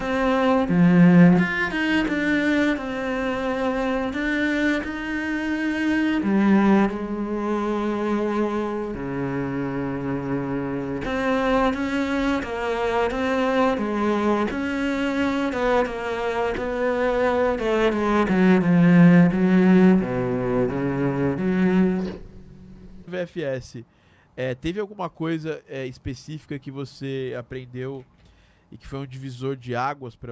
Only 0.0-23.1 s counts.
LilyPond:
\new Staff \with { instrumentName = "cello" } { \time 4/4 \tempo 4 = 87 c'4 f4 f'8 dis'8 d'4 | c'2 d'4 dis'4~ | dis'4 g4 gis2~ | gis4 cis2. |
c'4 cis'4 ais4 c'4 | gis4 cis'4. b8 ais4 | b4. a8 gis8 fis8 f4 | fis4 b,4 cis4 fis4 | }